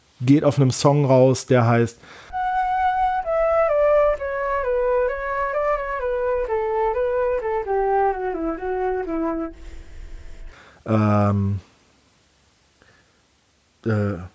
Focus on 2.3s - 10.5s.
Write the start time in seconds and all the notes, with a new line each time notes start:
2.30 F#5
3.24 E5
3.68 D5
4.18 C#5
4.63 B4
5.08 C#5
5.53 D5
5.77 C#5
6.00 B4
6.48 A4
6.93 B4
7.41 A4
7.66 G4
8.12 F#4
8.33 E4
8.57 F#4
9.06 E4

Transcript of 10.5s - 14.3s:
ähm, äh,